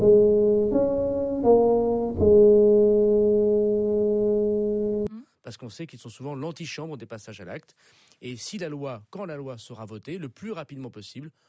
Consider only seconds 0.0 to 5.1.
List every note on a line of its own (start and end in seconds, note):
0.00 0.71 G#3
0.71 1.43 C#4
1.43 2.15 A#3
2.19 5.07 G#3